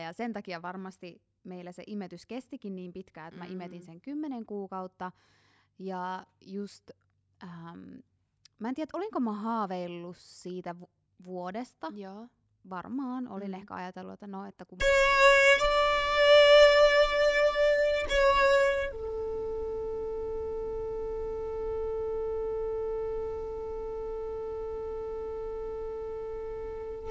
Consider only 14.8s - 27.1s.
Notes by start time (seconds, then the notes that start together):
14.80 C#5
15.58 D5
18.09 C#5
18.91 A4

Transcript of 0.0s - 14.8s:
ja sen takia varmasti meillä se imetys kestikin niin pitkään, että mä Mm. imetin sen kymmenen kuukautta. Ja just, ähm, mä en tiedä, olinko mä haaveillut siitä vu- vuodesta. Joo. Varmaan olin Mm. ehkä ajatellut, että no, että kun